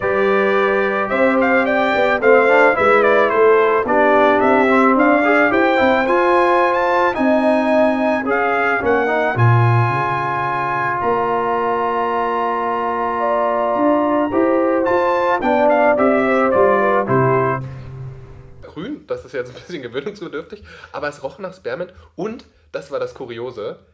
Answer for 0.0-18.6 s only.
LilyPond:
<<
  \new Staff \with { instrumentName = "trumpet" } { \time 4/4 \tempo 4 = 109 d''2 e''8 f''8 g''4 | f''4 e''8 d''8 c''4 d''4 | e''4 f''4 g''4 gis''4~ | gis''16 a''8. gis''2 f''4 |
fis''4 gis''2. | ais''1~ | ais''2. a''4 | g''8 f''8 e''4 d''4 c''4 | }
  \new Staff \with { instrumentName = "horn" } { \time 4/4 b'2 c''4 d''4 | c''4 b'4 a'4 g'4~ | g'4 d''4 c''2~ | c''4 dis''2 cis''4~ |
cis''1~ | cis''1 | d''2 c''2 | d''4. c''4 b'8 g'4 | }
  \new Staff \with { instrumentName = "trombone" } { \time 4/4 g'1 | c'8 d'8 e'2 d'4~ | d'8 c'4 gis'8 g'8 e'8 f'4~ | f'4 dis'2 gis'4 |
cis'8 dis'8 f'2.~ | f'1~ | f'2 g'4 f'4 | d'4 g'4 f'4 e'4 | }
  \new Staff \with { instrumentName = "tuba" } { \time 4/4 g2 c'4. b8 | a4 gis4 a4 b4 | c'4 d'4 e'8 c'8 f'4~ | f'4 c'2 cis'4 |
ais4 ais,4 cis2 | ais1~ | ais4 d'4 e'4 f'4 | b4 c'4 g4 c4 | }
>>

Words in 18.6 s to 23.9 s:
grün, das ist jetzt ein bisschen gewöhnungsbedürftig, aber es roch nach Spearmint und, das war das Kuriose,